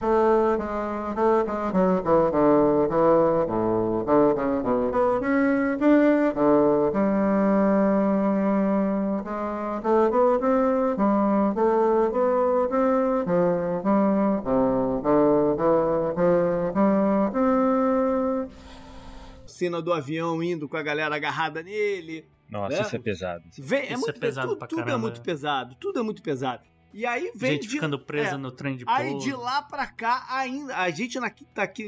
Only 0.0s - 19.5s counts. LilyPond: \new Staff \with { instrumentName = "bassoon" } { \time 4/4 \tempo 4 = 104 a4 gis4 a8 gis8 fis8 e8 | d4 e4 a,4 d8 cis8 | b,8 b8 cis'4 d'4 d4 | g1 |
gis4 a8 b8 c'4 g4 | a4 b4 c'4 f4 | g4 c4 d4 e4 | f4 g4 c'2 | }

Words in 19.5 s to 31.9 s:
cena do avião indo com a galera agarrada nele. Nossa, né? isso é pesado. Vem, é Isso muito é pesado tudo, pra tudo é muito é. pesado, tudo é muito pesado. E aí vem Gente de- ficando presa é, no trem de Aí de lá pra cá, ainda. A gente na, tá aqui